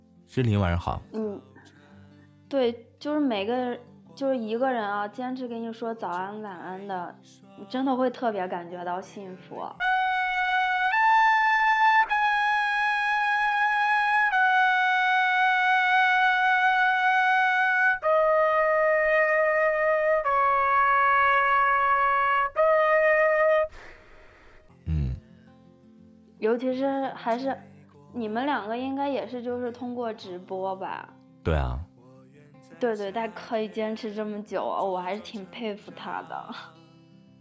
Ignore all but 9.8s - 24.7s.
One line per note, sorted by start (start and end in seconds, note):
9.80 10.92 F#5
10.92 12.05 A5
12.09 14.31 G#5
14.31 17.99 F#5
18.02 20.24 D#5
20.24 22.50 C#5
22.56 23.69 D#5